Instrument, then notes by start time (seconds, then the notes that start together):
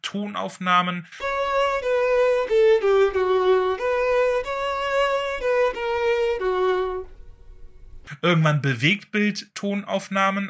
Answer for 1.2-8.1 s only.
violin
1.20 C#5
1.82 B4
2.49 A4
2.81 G4
3.14 F#4
3.78 B4
4.44 C#5
5.41 B4
5.74 A#4
6.39 F#4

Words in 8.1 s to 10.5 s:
irgendwann Bewegtbild-Tonaufnahmen,